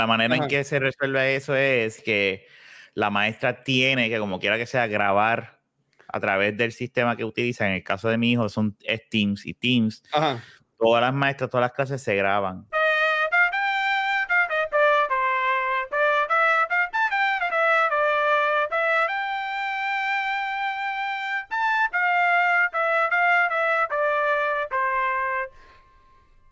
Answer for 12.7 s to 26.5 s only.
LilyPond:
\new Staff \with { instrumentName = "trumpet" } { \time 4/4 \tempo 4 = 150 dis''4. f''8 g''2 | f''8 dis''8 d''4 c''2 | d''4 e''4 f''8 a''8 g''8. f''16 | e''4 d''2 e''4 |
g''1~ | g''2 a''4 f''4~ | f''4 e''4 f''4 e''4 | d''2 c''2 | }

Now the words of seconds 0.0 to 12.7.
la manera en que se resuelve eso, es que la maestra tiene que, como quiera que sea, grabar a través del sistema que utiliza. En el caso de mi hijo, son Teams y Teams. Ajá todas las maestras, todas las clases se graban.